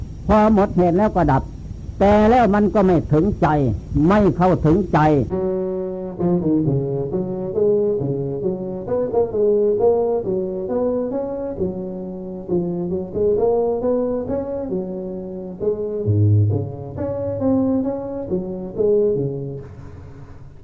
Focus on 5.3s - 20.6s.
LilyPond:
\new Staff \with { instrumentName = "tuba" } { \time 4/4 \tempo 4 = 134 fis2 f8 dis8 cis4 | fis4 gis4 cis4 fis4 | b8 ais8 gis4 ais4 fis4 | b4 cis'4 fis2 |
f4 fis8 gis8 ais4 b4 | cis'4 fis2 gis4 | gis,4 cis4 cis'4 c'4 | cis'4 fis4 gis4 cis4 | }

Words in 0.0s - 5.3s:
พอหมดเหตุแล้วก็ดับแต่แล้วมันก็ไม่ถึงใจไม่เข้าถึงใจ